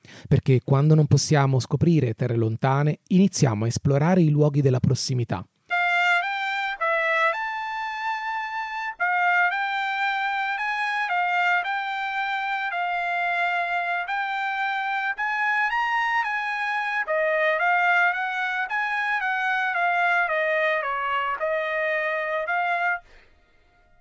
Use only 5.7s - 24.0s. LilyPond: \new Staff \with { instrumentName = "trumpet" } { \time 4/4 \tempo 4 = 111 f''4 g''4 e''4 a''4~ | a''2 f''4 g''4~ | g''4 gis''4 f''4 g''4~ | g''4 f''2~ f''8 g''8~ |
g''4. gis''4 ais''4 gis''8~ | gis''4 dis''4 f''4 fis''4 | gis''4 fis''4 f''4 dis''4 | cis''4 dis''2 f''4 | }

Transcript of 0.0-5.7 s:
Perché quando non possiamo scoprire terre lontane, iniziamo a esplorare i luoghi della prossimità.